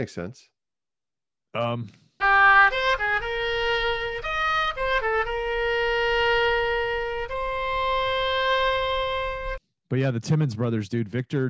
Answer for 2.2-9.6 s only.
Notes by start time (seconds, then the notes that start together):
2.20 G4
2.71 C5
2.99 G#4
3.20 A#4
4.22 D#5
4.76 C5
5.01 A4
5.25 A#4
7.29 C5